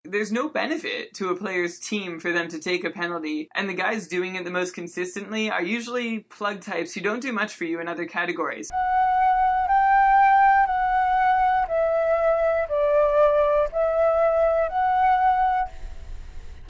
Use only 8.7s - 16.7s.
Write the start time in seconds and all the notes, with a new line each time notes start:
8.70 F#5
9.68 G5
10.66 F#5
11.68 E5
12.68 D5
13.72 E5
14.68 F#5